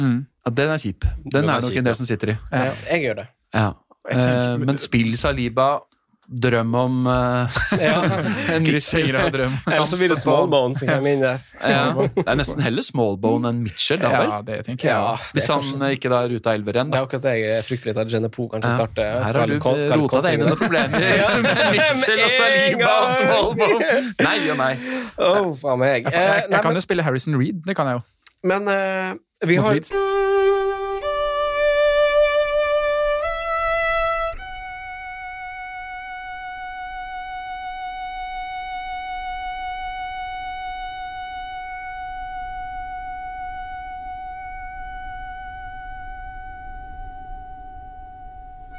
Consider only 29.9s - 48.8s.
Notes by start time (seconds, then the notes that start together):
29.91 G4
31.01 D5
33.22 E5
34.37 F#5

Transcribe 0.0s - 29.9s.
Mm. Ja, den er kjip. Den Den er er nok kjip, en ja. del som sitter i. Ja, jeg gjør det. Ja. Jeg tenker- Eh, men spill Saliba, drøm om uh, en Henger drøm. Eller så blir det smallbone som kommer inn der. Ja, det er nesten heller smallbone enn Mitchell, da vel? Ja, det tenker jeg. Ja, det Hvis han kanskje eh, ikke da er ute av elver igjen, Det er da. akkurat det jeg frykter litt at Genepo kanskje Ja. starter. Her har du rota deg inn i noen problemer. Ja, Mitchell og Saliba og smallbone. Nei og nei. Å, faen meg. Jeg, jeg, jeg, jeg kan jo spille Harrison Reed, det kan jeg jo. Men uh, vi har.